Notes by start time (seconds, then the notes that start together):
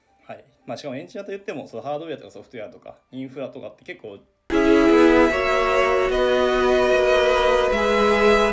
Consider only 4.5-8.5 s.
4.50 C#4 E4 G#4 E5
4.89 B3
5.30 A#3 F#4 C#5
6.09 B3 B4 D#5
6.90 A#3
7.71 G#3 G#4 E5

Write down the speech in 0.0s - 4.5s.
はい。まあしかもエンジニアと言っても、そのハードウェアとかソフトウェアとかインフラとかって結構、